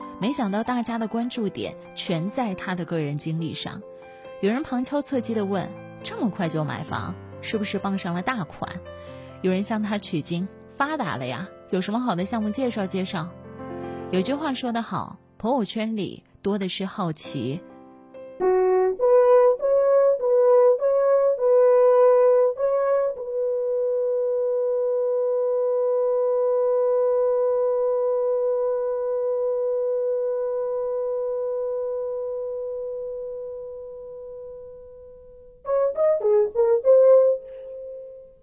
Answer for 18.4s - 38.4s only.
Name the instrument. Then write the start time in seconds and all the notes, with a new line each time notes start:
horn
18.40 F#4
18.99 B4
19.59 C#5
20.19 B4
20.78 C#5
21.38 B4
22.56 C#5
23.16 B4
35.64 C#5
35.95 D#5
36.20 G#4
36.54 A#4
36.83 C5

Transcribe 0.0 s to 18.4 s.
没想到大家的关注点全在他的个人经历上。有人旁敲侧击地问：“这么快就买房，是不是傍上了大款？”有人向他取经：“发达了呀，有什么好的项目介绍介绍？”有句话说得好：“朋友圈里多的是好奇，